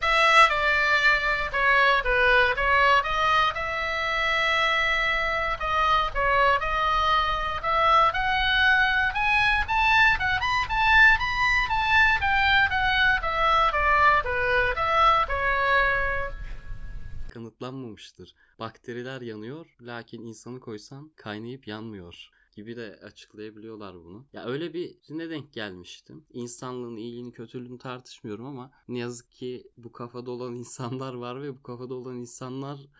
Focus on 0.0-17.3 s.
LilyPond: \new Staff \with { instrumentName = "oboe" } { \time 4/4 \tempo 4 = 118 e''4 d''2 cis''4 | b'4 cis''4 dis''4 e''4~ | e''2. dis''4 | cis''4 dis''2 e''4 |
fis''2 gis''4 a''4 | fis''8 b''8 a''4 b''4 a''4 | g''4 fis''4 e''4 d''4 | b'4 e''4 cis''2 | }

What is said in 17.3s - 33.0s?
kanıtlanmamıştır. Bakteriler yanıyor. Lakin insanı koysan kaynayıp yanmıyor gibi de açıklayabiliyorlar bunu. Ya öyle bir ne denk gelmiştim. İnsanlığın iyiliğini kötülüğünü tartışmıyorum ama ne yazık ki bu kafada olan insanlar var ve bu kafada olan insanlar